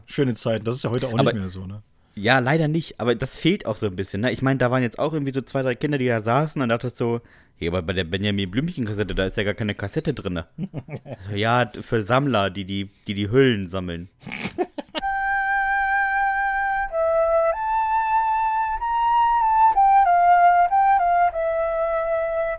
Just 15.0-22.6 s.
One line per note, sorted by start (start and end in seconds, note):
15.00 16.89 G5
16.90 17.52 E5
17.52 18.78 A5
18.79 19.42 A#5
19.42 19.73 A5
19.74 20.05 G5
20.05 20.68 F5
20.70 20.99 G5
20.99 21.30 F5
21.32 22.58 E5